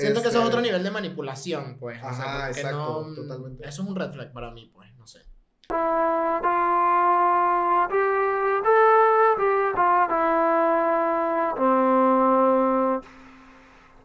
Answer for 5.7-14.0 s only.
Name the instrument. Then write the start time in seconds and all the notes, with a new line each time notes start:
trombone
5.70 E4
6.43 F4
7.90 G4
8.64 A4
9.38 G4
9.76 F4
10.09 E4
11.56 C4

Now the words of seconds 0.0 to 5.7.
Siento que eso es este, otro nivel de manipulación, pues. o sea, Ajá, exacto, no- totalmente. Eso es un red flag para mí, pues, no sé.